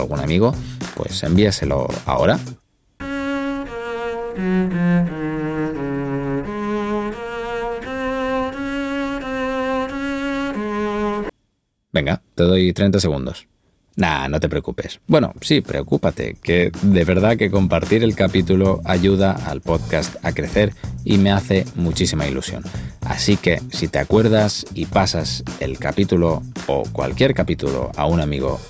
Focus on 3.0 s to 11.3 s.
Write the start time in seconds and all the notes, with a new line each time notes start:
3.00 C#4
3.66 A#3
4.36 F#3
4.73 F3
5.08 D#3
5.75 C#3
6.44 G#3
7.12 A#3
7.85 C4
8.53 C#4
9.21 C4
9.89 C#4
10.54 G#3